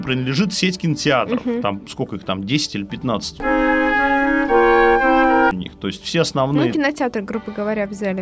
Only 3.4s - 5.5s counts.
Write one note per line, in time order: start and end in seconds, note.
3.40 3.94 C4
3.40 3.94 D#4
3.40 4.45 G#4
3.40 4.47 G#5
3.94 4.20 C#4
3.94 4.47 C#4
4.21 4.47 D#4
4.47 5.00 A#3
4.47 5.00 F4
4.47 4.99 C#5
4.47 5.51 G5
4.99 5.51 C4
4.99 5.51 E4
4.99 5.25 C5
5.28 5.51 A#4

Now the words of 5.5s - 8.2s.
у них. То есть все основные... Ну, кинотеатр, грубо говоря, взяли